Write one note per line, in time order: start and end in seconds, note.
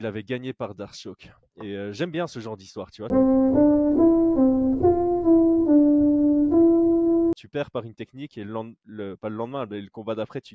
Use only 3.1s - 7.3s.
3.10 3.52 C4
3.54 3.96 D4
3.97 4.35 E4
4.35 4.77 C4
4.82 5.23 F4
5.23 5.65 E4
5.65 6.50 D4
6.51 7.33 E4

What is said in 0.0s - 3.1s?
il avait gagné par Darshok. Et j'aime bien ce genre d'histoire, tu vois.